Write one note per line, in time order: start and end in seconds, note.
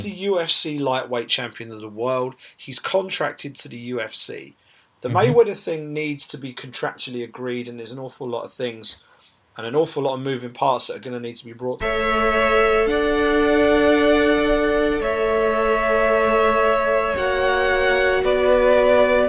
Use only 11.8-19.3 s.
11.80 12.86 A3
11.80 17.15 A4
11.80 12.88 C#5
11.80 12.87 E5
12.86 15.00 D4
12.86 15.01 D5
12.86 15.01 F#5
15.00 17.14 A3
15.00 18.22 C#5
15.00 17.16 E5
17.15 18.24 A#3
17.15 19.29 F#4
17.15 18.23 F#5
18.24 19.29 B3
18.24 19.29 B4
18.24 19.29 D5